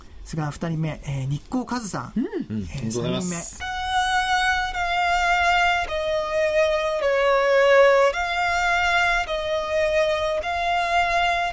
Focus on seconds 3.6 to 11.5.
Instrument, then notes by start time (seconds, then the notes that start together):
violin
3.60 F#5
4.73 F5
5.88 D#5
7.01 C#5
8.13 F5
9.26 D#5
10.42 F5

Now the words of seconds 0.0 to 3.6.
それから2人目、えー、日光和さん。うん。えー、3人目、